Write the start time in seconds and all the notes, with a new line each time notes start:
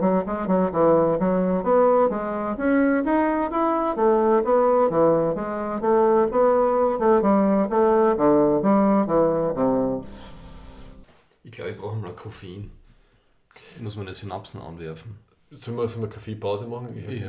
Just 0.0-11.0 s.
0.00 F#3
0.26 G#3
0.47 F#3
0.72 E3
1.19 F#3
1.63 B3
2.09 G#3
2.57 C#4
3.04 D#4
3.51 E4
3.96 A3
4.44 B3
4.89 E3
5.35 G#3
5.81 A3
6.31 B3
6.99 A3
7.21 G3
7.69 A3
8.16 D3
8.62 G3
9.06 E3
9.54 C3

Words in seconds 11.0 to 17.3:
Ich glaube, ich brauche mal Koffein. Ich muss meine Synapsen anwerfen. Sollen wir, sollen wir Kaffeepause machen? Ich, Ja.